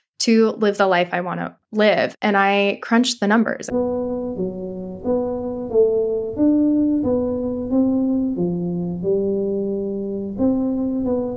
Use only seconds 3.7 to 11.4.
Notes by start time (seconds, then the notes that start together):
3.70 B3
4.36 F#3
5.04 B3
5.69 A3
6.36 D4
7.03 B3
7.70 C4
8.36 F3
9.02 G3
10.38 C4
11.05 B3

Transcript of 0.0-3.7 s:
to live the life I want to live? And I crunched the numbers.